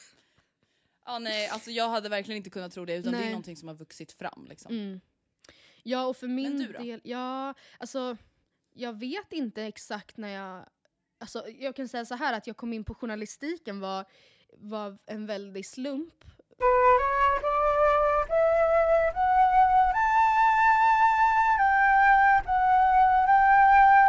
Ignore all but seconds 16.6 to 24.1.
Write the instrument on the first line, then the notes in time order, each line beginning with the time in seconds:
flute
16.60 B4
16.97 C#5
17.42 D5
18.29 E5
19.13 F#5
19.93 A5
21.58 G5
22.45 F#5
23.26 G5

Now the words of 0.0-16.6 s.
ja nej alltså jag hade verkligen inte kunnat tro det utan det Nej. är någonting som har vuxit fram liksom. Mm. Ja, och för min du då? del, ja, alltså jag vet inte exakt när jag, alltså jag kan säga så här att jag kom in på journalistiken var, var en väldig slump.